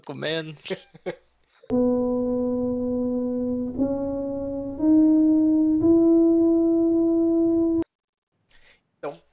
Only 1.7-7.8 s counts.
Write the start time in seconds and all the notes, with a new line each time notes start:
1.70 B3
3.78 C#4
4.78 D#4
5.80 E4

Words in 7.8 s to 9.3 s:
Então,